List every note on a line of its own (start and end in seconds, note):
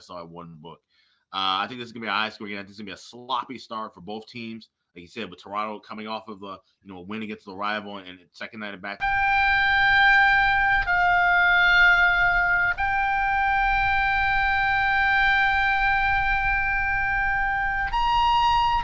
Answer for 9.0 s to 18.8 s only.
9.00 10.86 G5
10.86 12.73 F5
12.77 17.91 G5
17.91 18.84 A#5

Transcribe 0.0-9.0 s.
saw at one book. Uh, I think this is gonna be a high score again. I think gonna be a sloppy start for both teams. Like you said, with Toronto coming off of a you know a win against the rival and, and second night of back